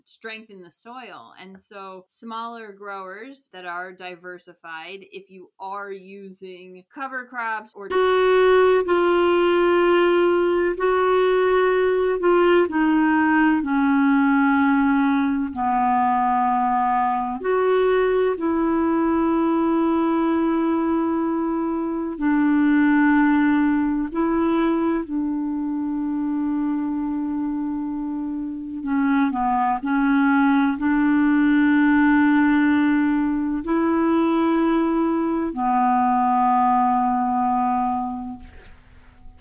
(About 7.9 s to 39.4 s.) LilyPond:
\new Staff \with { instrumentName = "clarinet" } { \time 4/4 \tempo 4 = 63 fis'4 f'2 fis'4~ | fis'8 f'8 dis'4 cis'2 | b2 fis'4 e'4~ | e'2. d'4~ |
d'4 e'4 d'2~ | d'2 cis'8 b8 cis'4 | d'2. e'4~ | e'4 b2. | }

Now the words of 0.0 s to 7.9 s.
strengthen the soil. And so smaller growers that are diversified, if if you are using cover crops or